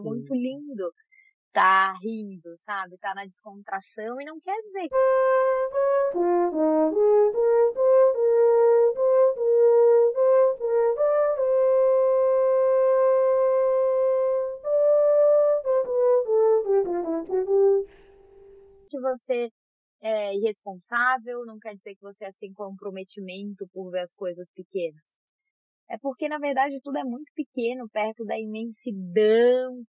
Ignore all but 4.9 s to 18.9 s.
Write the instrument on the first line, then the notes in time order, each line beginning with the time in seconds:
horn
4.91 C5
5.71 C#5
6.14 F4
6.51 D#4
6.91 G#4
7.33 A#4
7.75 C5
8.14 A#4
8.95 C5
9.36 A#4
10.14 C5
10.59 A#4
10.96 D5
11.37 C5
14.63 D5
15.64 C5
15.85 B4
16.25 A4
16.64 G4
16.85 F4
17.03 E4
17.29 F#4
17.46 G4